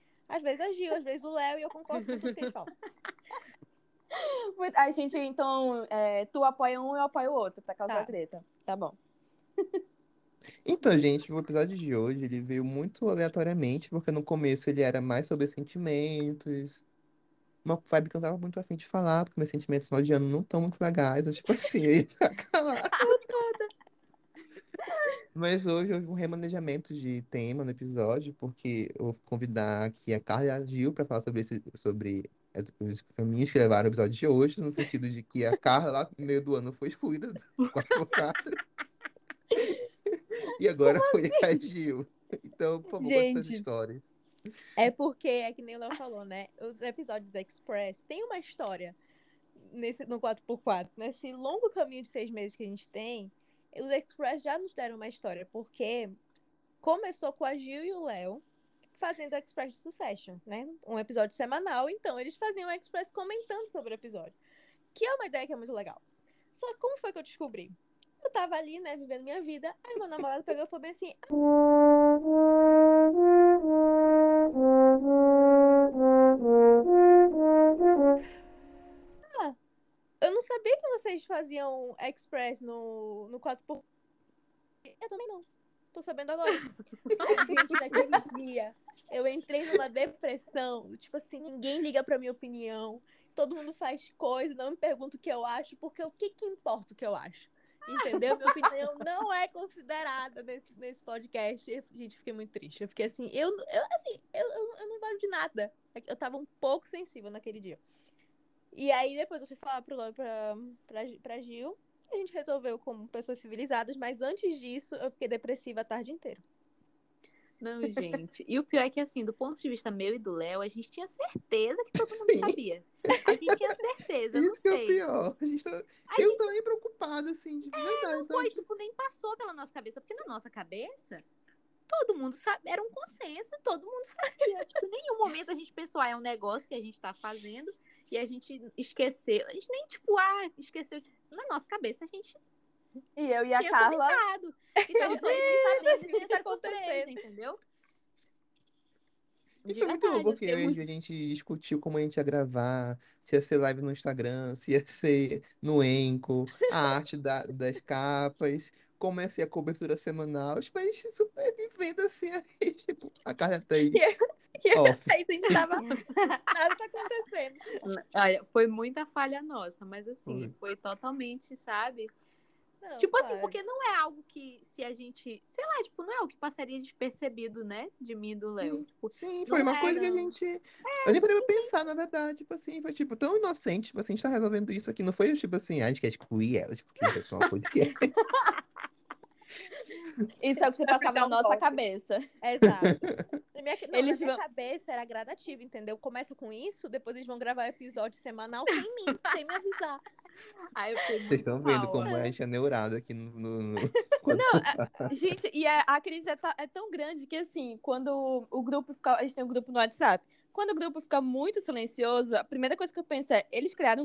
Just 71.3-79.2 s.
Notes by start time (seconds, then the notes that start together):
71.30 D4
72.21 D#4
73.12 F4
73.59 D#4
74.53 C4
74.99 C#4
75.92 C4
76.39 A#3
76.84 F4
77.31 D#4
77.78 F4
77.96 C#4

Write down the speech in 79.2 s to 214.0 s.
ah, eu não sabia que vocês faziam Express no, no 4x. Eu também não. Tô sabendo agora. Gente, naquele dia, eu entrei numa depressão. Tipo assim, ninguém liga pra minha opinião. Todo mundo faz coisa, não me pergunta o que eu acho, porque o que que importa o que eu acho? Entendeu? Minha opinião não é considerada nesse, nesse podcast. Eu- Gente, fiquei muito triste. Eu fiquei assim, eu, eu, assim, eu, eu, eu não valho de nada. Eu tava um pouco sensível naquele dia. E aí depois eu fui falar pro, pra, pra, pra Gil. A gente resolveu como pessoas civilizadas, mas antes disso eu fiquei depressiva a tarde inteira. Não, gente. E o pior é que, assim, do ponto de vista meu e do Léo, a gente tinha certeza que todo mundo Sim. sabia. A gente tinha certeza, eu não Isso que é o sei. pior. A gente tá... A Eu gente tô nem preocupado, assim, de verdade. não foi, tipo, nem passou pela nossa cabeça, porque na nossa cabeça, todo mundo sabe, era um consenso e todo mundo sabia. tipo, em nenhum momento a gente pensou, ah, é um negócio que a gente tá fazendo e a gente esqueceu. A gente nem, tipo, ah, esqueceu. Na nossa cabeça, a gente E eu e a tinha Carla. comentado. E tava todo mundo sabendo, isso nem essa surpresa, acontecendo. entendeu? E foi muito bom, verdade, eu porque fiquei eu e a muito- a gente discutiu como a gente ia gravar, se ia ser live no Instagram, se ia ser no Enco, a arte da- das capas, como ia ser a cobertura semanal. Tipo, a gente super vivendo assim, aí, tipo, a Carla Thaís, E eu aí a gente tava. Nada tá acontecendo. Olha, foi muita falha nossa, mas assim, Foi. foi totalmente, sabe? Não, Tipo assim, porque não é algo que se a gente, sei lá, tipo, não é algo que passaria despercebido, né, de mim e do Léo. Tipo, Sim, foi uma é, coisa que a gente. Eu nem parei pra pensar, na verdade. Tipo assim, foi tipo tão inocente. Tipo assim, a gente tá resolvendo isso aqui. Não foi tipo assim, ah, a gente quer excluir ela, tipo, que a gente vai tomar podcast. Isso é o que você passava na nossa cabeça. Exato. Na minha, não, Eles na minha vão- cabeça era gradativo, entendeu? Começa com isso, depois eles vão gravar episódio semanal sem mim, sem me avisar. aí eu fiquei Vocês estão vendo como ó. a gente é neurado aqui no. no, no... quando- Gente, e a, a crise é, ta- é tão grande que, assim, quando o grupo fica. A gente tem um grupo no WhatsApp. Quando o grupo fica muito silencioso, a primeira coisa que eu penso é: eles criaram